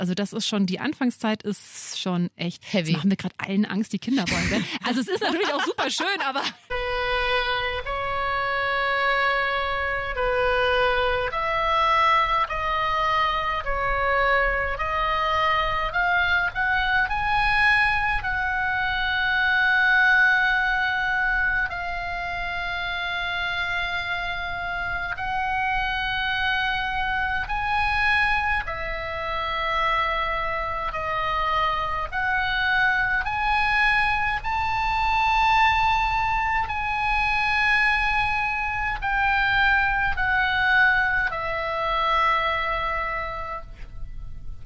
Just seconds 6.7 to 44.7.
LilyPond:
\new Staff \with { instrumentName = "oboe" } { \time 4/4 \tempo 4 = 52 b'4 cis''2 b'4 | e''4 dis''4 cis''4 dis''4 | f''8 fis''8 gis''4 fis''2~ | fis''4 f''2. |
fis''2 gis''4 e''4~ | e''4 dis''4 fis''4 gis''4 | a''2 gis''2 | g''4 fis''4 e''2 | }